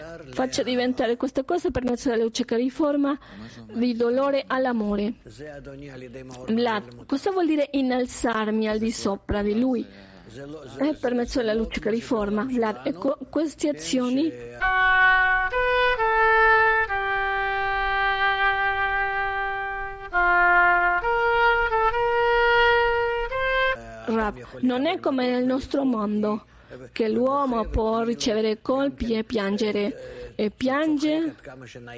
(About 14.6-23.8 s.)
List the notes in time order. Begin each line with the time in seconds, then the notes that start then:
14.60 F#4
15.51 B4
15.97 A4
16.88 G4
20.12 F4
21.02 A#4
21.70 A4
21.92 A#4
23.30 C5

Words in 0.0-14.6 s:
faccia diventare questa cosa per mezzo della luce che riforma di dolore all'amore. Vlad, cosa vuol dire innalzarmi al di sopra di lui? È per mezzo luce che riforma. Ecco, queste azioni,